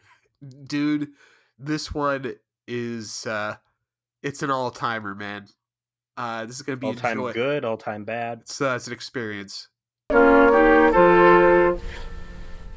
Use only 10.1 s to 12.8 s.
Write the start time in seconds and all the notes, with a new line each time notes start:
10.10 A#3 C#4 F4 C#5
10.51 D#4 G4
10.91 F3 F4 A4 C5